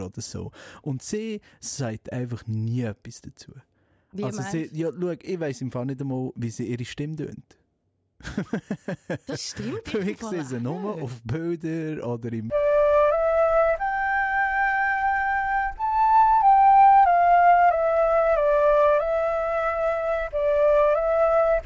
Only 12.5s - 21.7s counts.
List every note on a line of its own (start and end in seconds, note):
12.50 13.11 D5
13.11 13.76 E5
13.78 15.74 G5
15.77 16.42 A5
16.42 17.05 G5
17.05 17.71 F5
17.71 18.35 E5
18.35 18.99 D5
18.99 20.29 E5
20.32 20.94 D5
20.94 21.59 E5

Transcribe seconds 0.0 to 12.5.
oder so. Und sie sagt einfach nie etwas dazu. Wie also sie, ja, schau, ich weiss im Fall nicht einmal, wie sie ihre Stimme tönt. Das stimmt. Fall sehe sie nur auf Bildern oder im